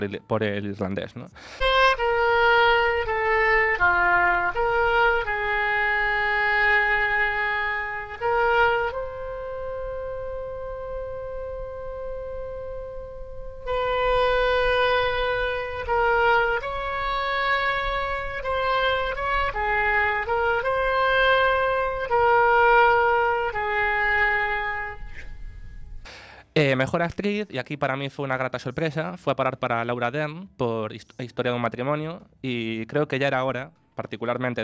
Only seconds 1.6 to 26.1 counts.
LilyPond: \new Staff \with { instrumentName = "oboe" } { \time 4/4 \tempo 4 = 82 c''8 ais'4. a'4 f'4 | ais'4 gis'2.~ | gis'4 ais'4 c''2~ | c''1~ |
c''8 b'2. ais'8~ | ais'8 cis''2~ cis''8 c''4 | cis''8 gis'4 ais'8 c''2 | ais'2 gis'2 | }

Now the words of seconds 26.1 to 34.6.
Eh, mejor actriz, y aquí para mí fue una grata sorpresa, fue a parar para Laura Dern por Hist- Historia de un matrimonio y creo que ya era hora particularmente